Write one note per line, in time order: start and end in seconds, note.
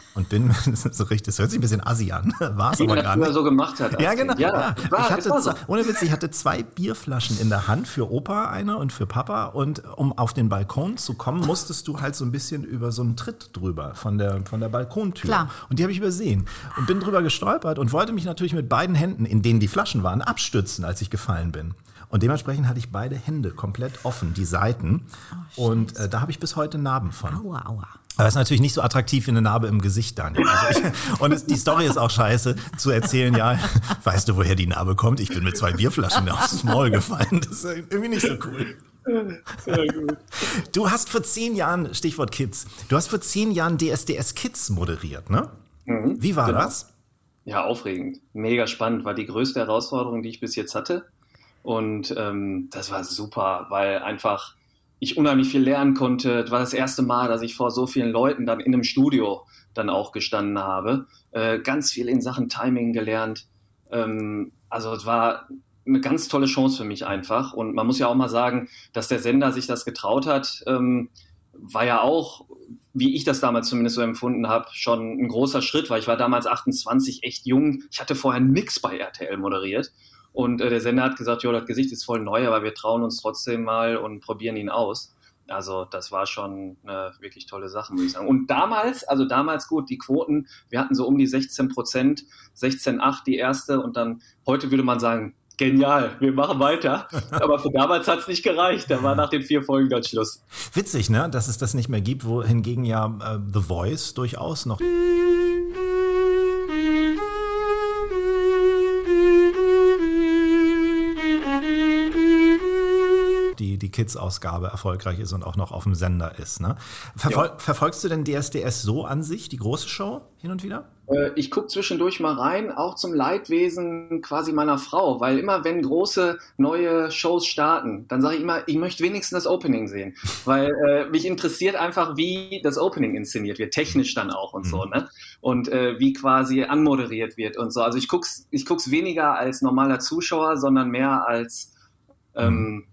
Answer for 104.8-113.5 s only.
104.80 105.72 F4
105.74 106.68 F#4
106.68 107.15 D#4
107.16 108.10 G#4
108.10 109.05 F#4
109.05 109.53 F4
109.54 109.98 F#4
109.98 111.16 E4
111.16 111.40 D#4
111.43 111.62 C#4
111.62 112.09 D#4
112.14 112.58 E4
112.58 113.53 F#4